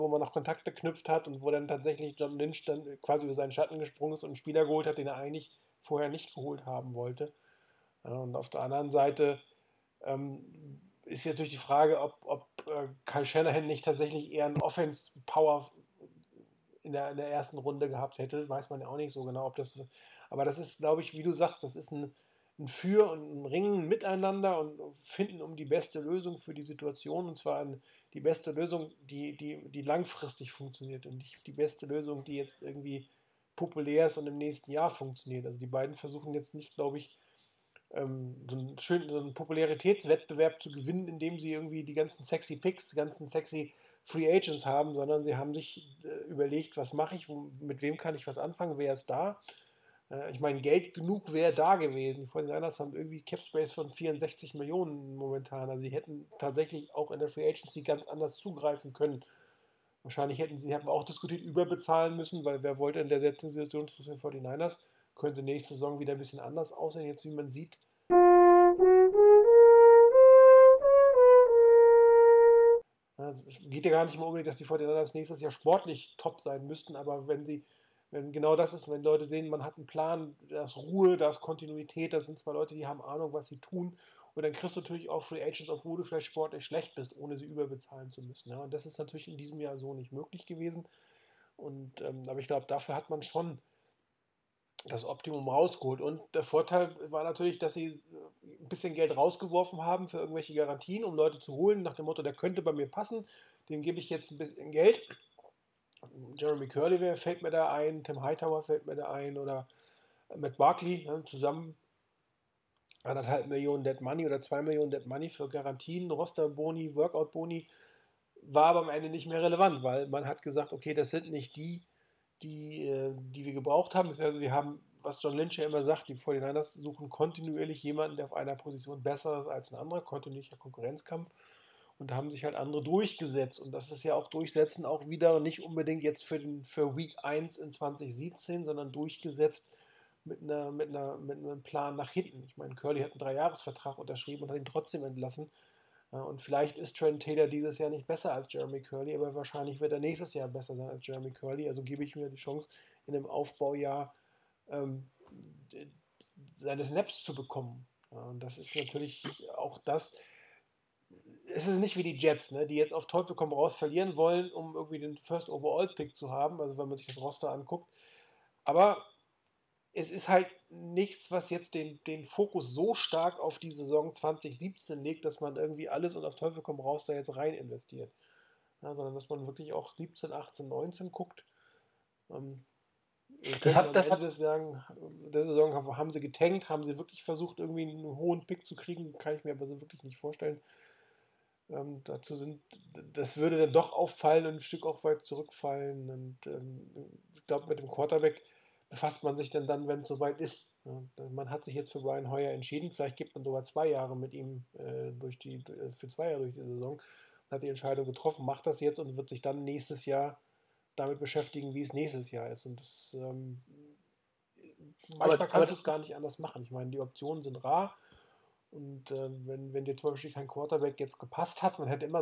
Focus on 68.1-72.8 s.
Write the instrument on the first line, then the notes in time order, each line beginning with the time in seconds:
horn
68.10 F4
68.78 F#4
69.12 G#4
69.44 A#4
70.11 C5
70.80 C#5
71.13 B4
71.46 A#4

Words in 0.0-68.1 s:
wo man noch Kontakte knüpft hat und wo dann tatsächlich John Lynch dann quasi über seinen Schatten gesprungen ist und einen Spieler geholt hat, den er eigentlich vorher nicht geholt haben wollte. Und auf der anderen Seite ähm, ist jetzt natürlich die Frage, ob, ob äh, Kyle Shanahan nicht tatsächlich eher einen Offense-Power in der, in der ersten Runde gehabt hätte. Weiß man ja auch nicht so genau, ob das. Aber das ist, glaube ich, wie du sagst, das ist ein, ein Für und ein Ringen miteinander und finden um die beste Lösung für die Situation. Und zwar die beste Lösung, die, die, die langfristig funktioniert und nicht die beste Lösung, die jetzt irgendwie populär ist und im nächsten Jahr funktioniert. Also die beiden versuchen jetzt nicht, glaube ich, ähm, so, einen schönen, so einen Popularitätswettbewerb zu gewinnen, indem sie irgendwie die ganzen sexy Picks, die ganzen sexy Free Agents haben, sondern sie haben sich äh, überlegt, was mache ich, mit wem kann ich was anfangen, wer ist da. Äh, ich meine, Geld genug wäre da gewesen. Die 49ers haben irgendwie Cap Space von 64 Millionen momentan. Also sie hätten tatsächlich auch in der Free Agency ganz anders zugreifen können. Wahrscheinlich hätten sie haben auch diskutiert, überbezahlen müssen, weil wer wollte in der letzten Situation zu den 49ers, könnte nächste Saison wieder ein bisschen anders aussehen, jetzt wie man sieht.